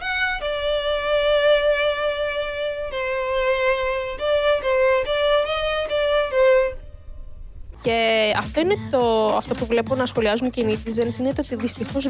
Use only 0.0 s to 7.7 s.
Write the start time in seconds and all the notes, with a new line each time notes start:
0.00 F#5
0.41 D5
2.90 C5
4.19 D5
4.62 C5
5.05 D5
5.45 D#5
5.89 D5
6.30 C5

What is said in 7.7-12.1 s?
Και αυτό είναι το, αυτό που βλέπω να σχολιάζουν και οι netizens είναι το ότι δυστυχώς